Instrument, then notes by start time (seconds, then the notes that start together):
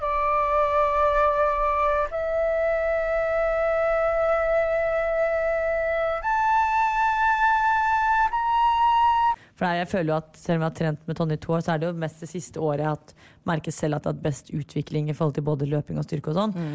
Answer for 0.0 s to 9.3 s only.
flute
0.00 D5
2.10 E5
6.22 A5
8.30 A#5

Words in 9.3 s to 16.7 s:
For jeg føler jo at selv om jeg har trent med Tonje i to år, så er det jo mest det siste året jeg har merket selv at jeg har hatt best utvikling i forhold til både løping og styrke og sånn.